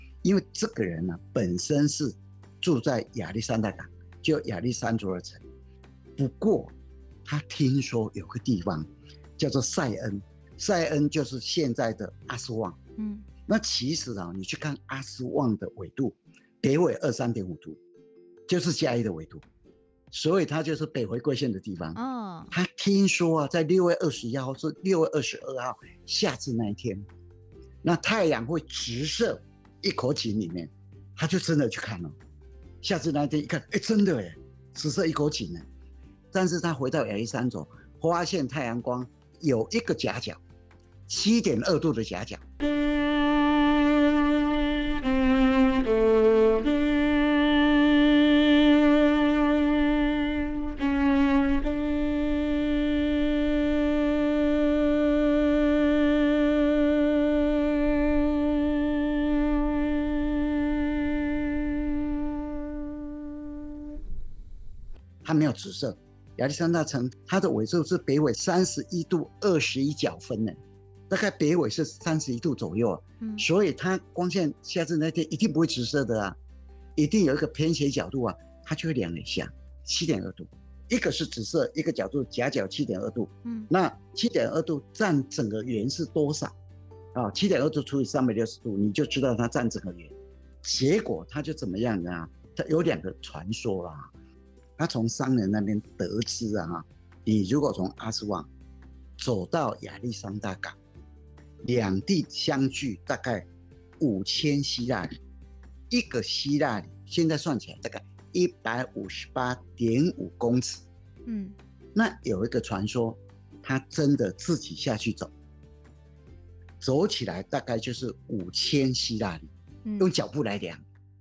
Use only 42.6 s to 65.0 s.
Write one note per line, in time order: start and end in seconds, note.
42.60 45.02 D4
45.02 45.84 C4
45.85 46.64 A3
46.64 50.75 D4
50.79 51.61 C#4
51.63 63.96 D4